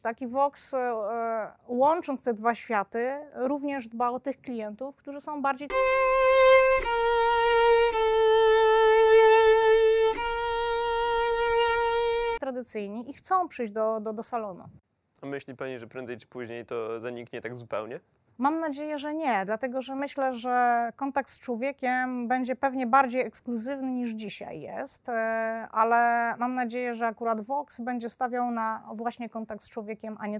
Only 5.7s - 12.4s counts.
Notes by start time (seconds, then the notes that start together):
5.70 C5
6.84 A#4
7.92 A4
10.15 A#4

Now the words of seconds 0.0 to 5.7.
Tak? I Vox, e, łącząc te dwa światy, również dba o tych klientów, którzy są bardziej